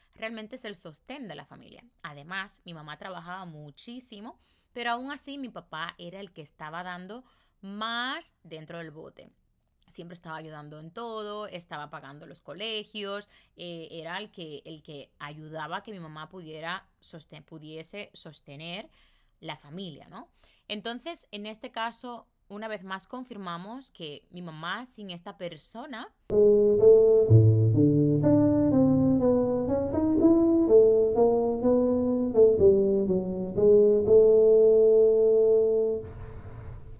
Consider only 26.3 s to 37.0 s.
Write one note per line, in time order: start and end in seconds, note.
26.30 26.78 G#3
26.79 27.27 A3
27.28 27.74 A2
27.74 28.22 D3
28.22 28.71 D4
28.71 29.19 C4
29.19 29.67 B3
29.67 29.92 C#4
29.93 30.17 D#4
30.20 30.67 E4
30.67 31.15 A3
31.15 31.62 A#3
31.62 32.34 B3
32.34 32.58 A3
32.59 33.07 G3
33.07 33.56 F#3
33.56 34.04 G#3
34.06 35.99 A3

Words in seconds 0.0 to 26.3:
realmente es el sostén de la familia. Además, mi mamá trabajaba muchísimo, pero aún así mi papá era el que estaba dando más dentro del bote siempre estaba ayudando en todo, estaba pagando los colegios, eh, era el que, el que ayudaba a que mi mamá pudiera pudiese sostener la familia, ¿no? Entonces, en este caso, una vez más confirmamos que mi mamá sin esta persona,